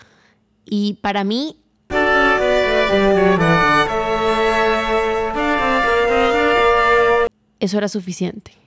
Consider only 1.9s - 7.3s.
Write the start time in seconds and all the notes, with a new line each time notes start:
1.90 D4 F#4 A4 D5
2.12 C#4
2.38 B3 B4
2.64 A3
2.88 G3 G4
3.14 F#3 C#5
3.37 E3 A4 D5 F#5
3.62 D3
3.86 A3 C#5 E5
5.34 D4 D5 F5
5.58 C4
5.84 A#3 A#4
6.08 C4 D#5
6.31 D4 D5
6.58 A#3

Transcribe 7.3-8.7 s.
eso era suficiente.